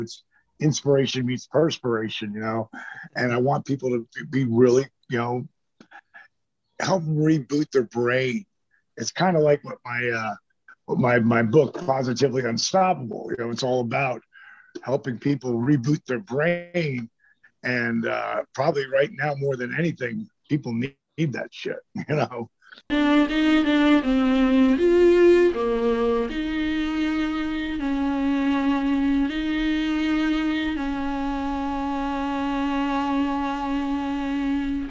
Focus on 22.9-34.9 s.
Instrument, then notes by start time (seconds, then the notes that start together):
viola
22.90 D4
23.29 D#4
23.64 D4
24.02 C4
24.78 F4
25.54 A#3
26.30 D#4
27.79 C#4
29.29 D#4
30.76 C#4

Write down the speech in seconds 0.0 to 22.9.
It's inspiration meets perspiration, you know. And I want people to be really, you know, help reboot their brain. It's kind of like what my uh, my my book positively unstoppable you know it's all about helping people reboot their brain. And uh, probably right now more than anything people need, need that shit you know?